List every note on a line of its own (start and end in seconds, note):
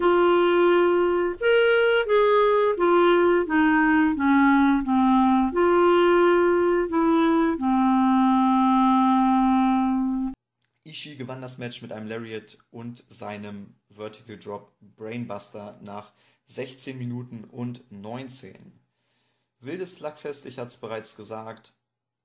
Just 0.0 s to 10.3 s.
0.00 1.35 F4
1.40 2.06 A#4
2.06 2.75 G#4
2.77 3.46 F4
3.46 4.15 D#4
4.15 4.83 C#4
4.83 5.52 C4
5.52 6.88 F4
6.88 7.57 E4
7.57 10.33 C4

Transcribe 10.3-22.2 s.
Ishii gewann das Match mit einem Lariat und seinem Vertical Drop Brainbuster nach 16 Minuten und 19. Wildes Slugfest, ich hatte es bereits gesagt.